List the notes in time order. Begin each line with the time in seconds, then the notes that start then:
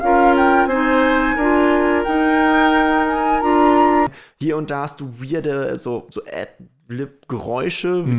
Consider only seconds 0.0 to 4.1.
0.00 C#4 F4 A#4 F5
0.36 G5
0.65 C4 D#4 C5 G#5
1.36 D4 F4 A#4
2.03 D#4 G5
3.07 G#5
3.40 D4 F4 A#5